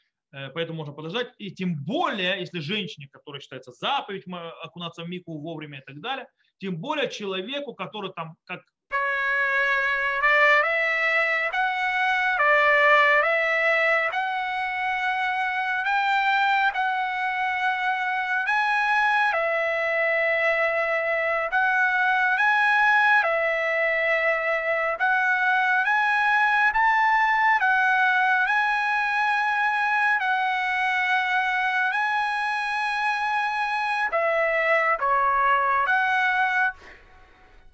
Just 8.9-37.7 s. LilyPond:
\new Staff \with { instrumentName = "trumpet" } { \time 4/4 \tempo 4 = 69 cis''4. d''8 e''4 fis''4 | d''4 e''4 fis''2 | g''4 fis''2 gis''4 | e''2~ e''8 fis''4 gis''8~ |
gis''8 e''2 fis''4 gis''8~ | gis''8 a''4 fis''4 gis''4.~ | gis''8 fis''2 gis''4.~ | gis''4 e''4 cis''4 fis''4 | }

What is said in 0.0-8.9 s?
э, поэтому можно подождать. И тем более, если женщине, которая считается заповедь окунаться в микву вовремя и так далее, тем более человеку, который там, как